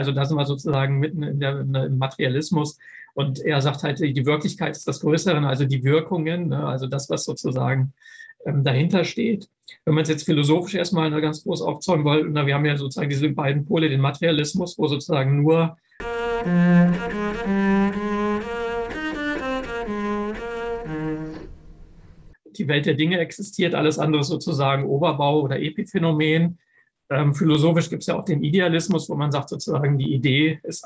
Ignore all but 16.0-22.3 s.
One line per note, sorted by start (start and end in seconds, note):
16.00 16.44 A#3
16.44 16.93 F3
16.97 17.10 A#3
17.12 17.34 G#3
17.34 17.45 A#3
17.45 17.93 G3
17.93 18.41 G#3
18.41 18.89 A#3
18.93 19.15 D#4
19.15 19.39 D4
19.39 19.64 C4
19.64 19.86 A#3
19.86 20.34 G#3
20.38 20.85 A#3
20.85 21.33 D#3